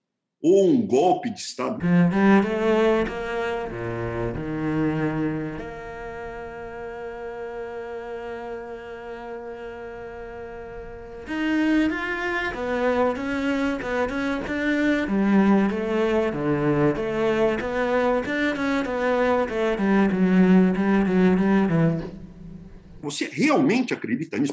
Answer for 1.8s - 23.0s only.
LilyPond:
\new Staff \with { instrumentName = "cello" } { \time 4/4 \tempo 4 = 95 f8 g8 a4 ais4 ais,4 | dis2 ais2~ | ais1~ | ais2. dis'4 |
f'4 b4 cis'4 b8 cis'8 | d'4 g4 a4 d4 | a4 b4 d'8 cis'8 b4 | a8 g8 fis4 g8 fis8 g8 e8 | }